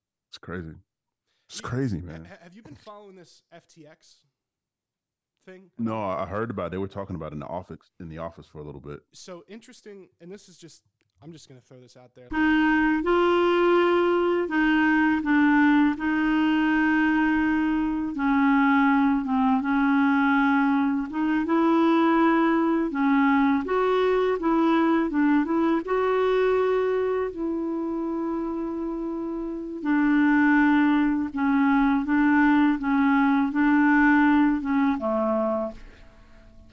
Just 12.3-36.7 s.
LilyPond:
\new Staff \with { instrumentName = "clarinet" } { \time 4/4 \tempo 4 = 82 dis'4 f'2 dis'4 | d'4 dis'2. | cis'4. c'8 cis'2 | dis'8 e'2 cis'4 fis'8~ |
fis'8 e'4 d'8 e'8 fis'4.~ | fis'8 e'2.~ e'8 | d'2 cis'4 d'4 | cis'4 d'4. cis'8 a4 | }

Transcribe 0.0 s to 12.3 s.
It's crazy. It's You- crazy, man. have you been following this FTX thing? No, I heard about it. They were talking about it in the office in the office for a little bit. So interesting, and this is just I'm just going to throw this out there.